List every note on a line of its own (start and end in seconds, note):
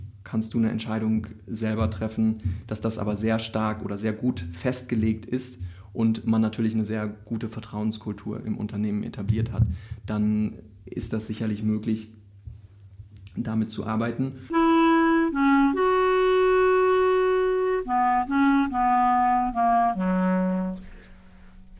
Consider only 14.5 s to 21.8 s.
14.50 15.31 E4
15.31 15.73 C#4
15.73 17.83 F#4
17.84 18.26 B3
18.26 18.68 C#4
18.70 19.52 B3
19.52 19.94 A#3
19.94 20.77 F#3